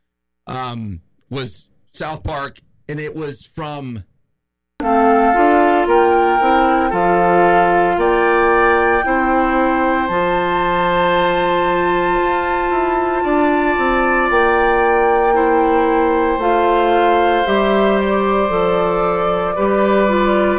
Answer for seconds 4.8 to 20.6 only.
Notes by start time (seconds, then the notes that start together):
4.80 A3 C4 A4 F5
5.34 D4 F4
5.86 A#3 A#4 G5
6.40 C4 E4
6.89 F3 F4 A4 F5
7.97 A#3 D5 G5
9.03 C4 E4 C5
10.07 F3 F4 A5
12.20 F4
12.70 E4
13.23 D4 D5
13.77 C4
14.30 A#3 G5
15.34 E4 C5
16.37 A3 F4 F5
17.45 G3 G4 E5
17.98 D5
18.48 F3 A4
19.55 G3 G4 B4
20.08 F4